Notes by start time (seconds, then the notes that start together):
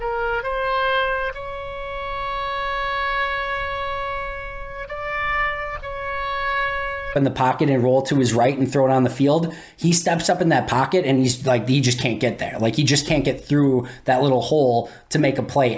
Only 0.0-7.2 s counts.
0.00 A#4
0.43 C5
1.34 C#5
4.88 D5
5.82 C#5